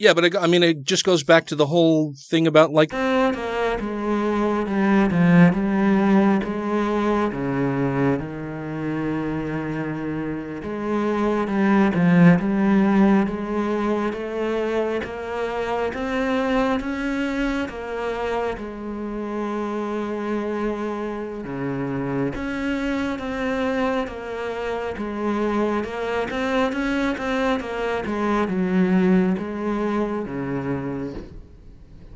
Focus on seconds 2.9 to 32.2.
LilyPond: \new Staff \with { instrumentName = "cello" } { \time 4/4 \tempo 4 = 68 c'8 ais8 gis4 g8 f8 g4 | gis4 cis4 dis2~ | dis8. gis4 g8 f8 g4 gis16~ | gis8. a4 ais4 c'4 cis'16~ |
cis'8. ais4 gis2~ gis16~ | gis4 cis4 cis'4 c'4 | ais4 gis4 ais8 c'8 cis'8 c'8 | ais8 gis8 fis4 gis4 cis4 | }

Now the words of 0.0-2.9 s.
Yeah, but it, I mean, it just goes back to the whole thing about like